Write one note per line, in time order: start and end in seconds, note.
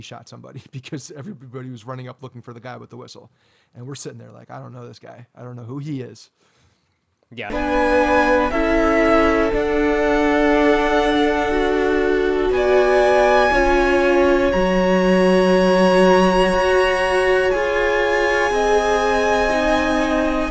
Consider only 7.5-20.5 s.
7.50 8.50 B3
7.50 8.50 D4
7.50 8.51 B4
7.50 8.50 G#5
8.50 9.50 C#4
8.50 9.52 E4
8.50 12.51 A4
8.50 9.50 E5
9.52 11.51 D4
9.52 12.49 D4
9.52 12.51 F#5
11.51 13.51 F#4
12.49 13.49 B3
12.49 14.51 G#5
12.56 13.52 D5
13.51 14.51 C#4
13.51 14.52 F4
13.51 18.52 C#5
14.52 16.52 F#3
14.52 17.51 F#4
14.52 17.50 A#5
16.52 17.52 F#4
17.50 18.50 F4
17.50 19.49 G#4
17.50 20.50 G#5
18.50 20.50 C4
18.50 20.51 D#5
19.49 20.49 D#4